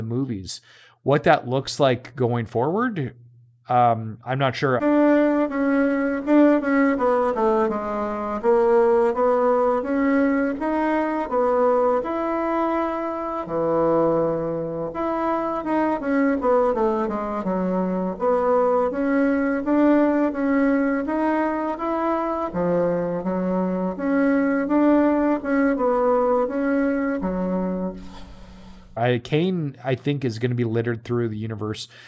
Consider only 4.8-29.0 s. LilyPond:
\new Staff \with { instrumentName = "bassoon" } { \time 4/4 \tempo 4 = 83 d'4 cis'4 d'8 cis'8 b8 a8 | gis4 ais4 b4 cis'4 | dis'4 b4 e'2 | e2 e'4 dis'8 cis'8 |
b8 a8 gis8 fis4 b4 cis'8~ | cis'8 d'4 cis'4 dis'4 e'8~ | e'8 f4 fis4 cis'4 d'8~ | d'8 cis'8 b4 cis'4 fis4 | }